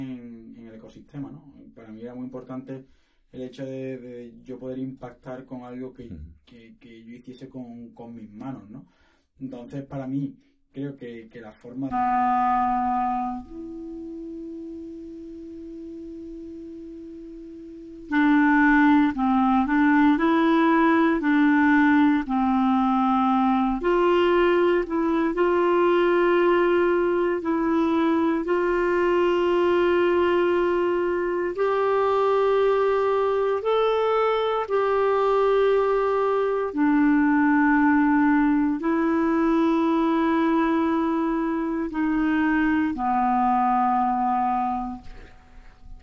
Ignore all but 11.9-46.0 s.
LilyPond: \new Staff \with { instrumentName = "clarinet" } { \time 4/4 \tempo 4 = 58 b4. e'2~ e'8~ | e'2 d'4 c'8 d'8 | e'4 d'4 c'4. f'8~ | f'8 e'8 f'2 e'4 |
f'2. g'4~ | g'4 a'4 g'2 | d'2 e'2~ | e'4 dis'4 b2 | }